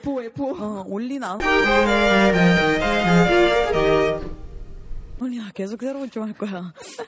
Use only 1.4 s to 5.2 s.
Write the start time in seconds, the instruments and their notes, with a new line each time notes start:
1.40 cello D#4, viola G4, violin A#4 G5
1.63 cello G#3, viola G#4, violin C5
1.85 viola A#4, violin D5 F5
2.10 cello G3
2.32 cello F3, violin D#5 G5
2.59 cello D#3
2.80 cello G#3, viola C5, violin F5
3.04 cello F3, viola G#4
3.23 cello A#3, viola F4, violin D5
3.52 viola A#4
3.64 viola G#4, violin A#4
3.72 cello D#3, viola G4, violin D#5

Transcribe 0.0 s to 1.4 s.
F5, F5. 어, 올리나 안